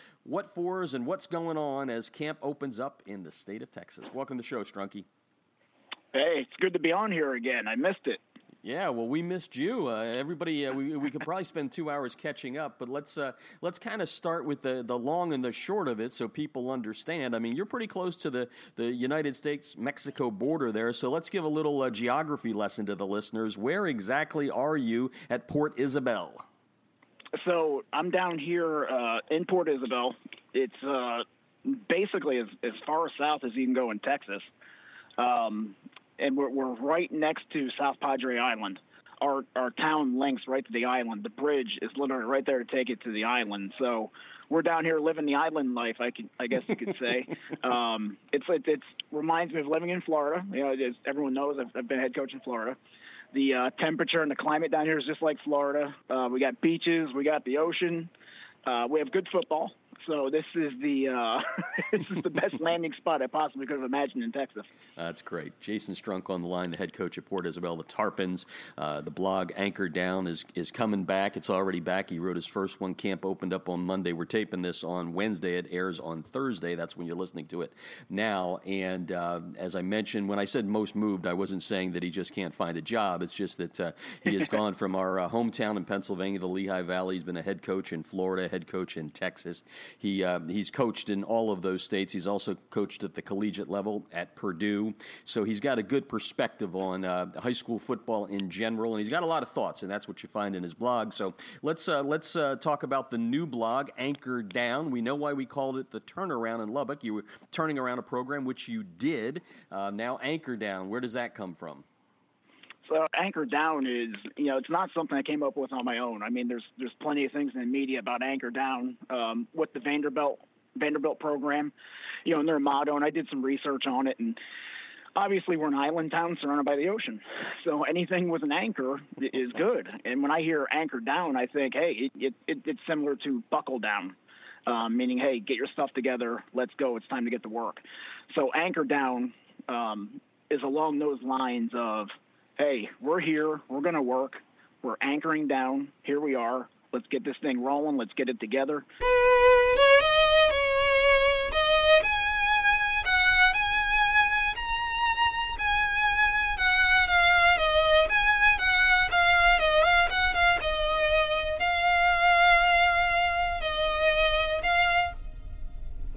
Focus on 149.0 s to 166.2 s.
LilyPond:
\new Staff \with { instrumentName = "violin" } { \time 4/4 \tempo 4 = 119 b'4. cis''8 dis''4 cis''4~ | cis''4 dis''4 gis''2 | fis''4 gis''2 ais''4~ | ais''4 gis''2 fis''4 |
f''4 dis''4 gis''4 fis''4 | f''4 dis''8 f''8 fis''8 f''8 dis''4~ | dis''4 f''2.~ | f''4 dis''2 f''4 | }